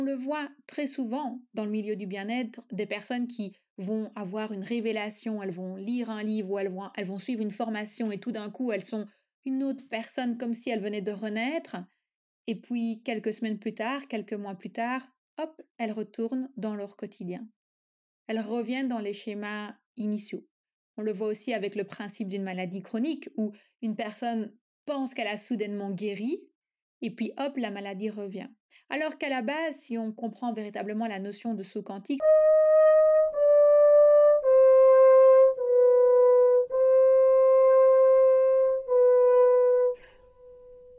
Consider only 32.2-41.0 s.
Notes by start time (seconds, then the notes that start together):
32.20 D#5
33.33 D5
34.43 C5
35.57 B4
36.70 C5
38.87 B4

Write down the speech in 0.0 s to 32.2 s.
le voit très souvent dans le milieu du bien-être, des personnes qui vont avoir une révélation, elles vont lire un livre ou elles vont, elles vont suivre une formation et tout d'un coup elles sont une autre personne comme si elles venaient de renaître. Et puis quelques semaines plus tard, quelques mois plus tard, hop, elles retournent dans leur quotidien elles reviennent dans les schémas initiaux. On le voit aussi avec le principe d'une maladie chronique où une personne pense qu'elle a soudainement guéri et puis hop, la maladie revient. Alors qu'à la base, si on comprend véritablement la notion de saut quantique,